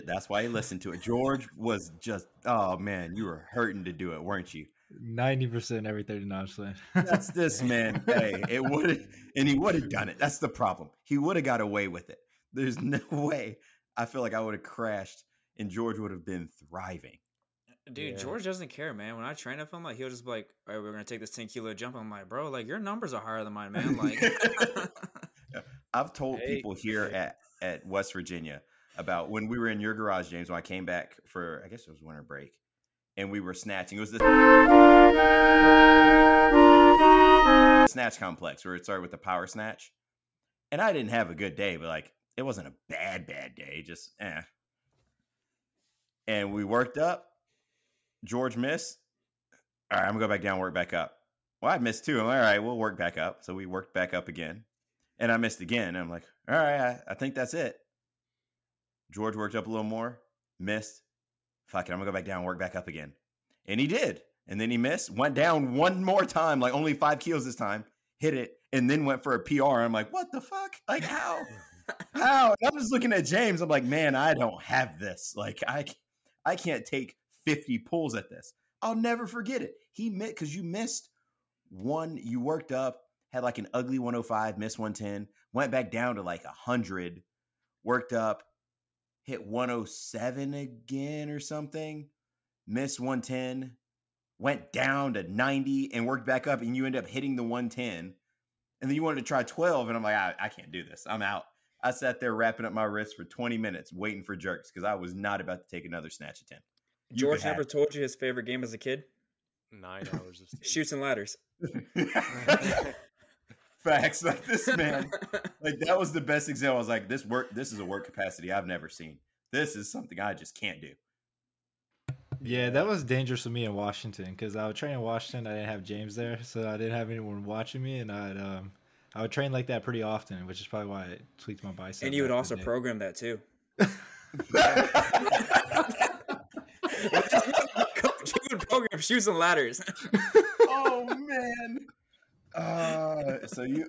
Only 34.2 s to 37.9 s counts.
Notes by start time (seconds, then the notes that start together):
34.20 C4 D#4 A4 C5
34.65 D4 F4 A#4 F5
35.12 D#4 G5
35.61 D#3
36.05 D#4
36.50 D4 F4 A#5
36.97 D#4 F#4 D#5
37.41 C4 D#4 G#5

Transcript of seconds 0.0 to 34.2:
That's why he listened to it. George was just, oh man, you were hurting to do it, weren't you? Ninety percent every thirty nine slant. That's this man. hey, it would have, and he would have done it. That's the problem. He would have got away with it. There's no way. I feel like I would have crashed, and George would have been thriving. Dude, Yeah. George doesn't care, man. When I train with him, like he'll just be like, "All right, we're gonna take this ten kilo jump." I'm like, "Bro, like your numbers are higher than mine, man." Like, I've told Hey, people here hey. at at West Virginia about when we were in your garage, James. When I came back for, I guess it was winter break, and we were snatching. It was the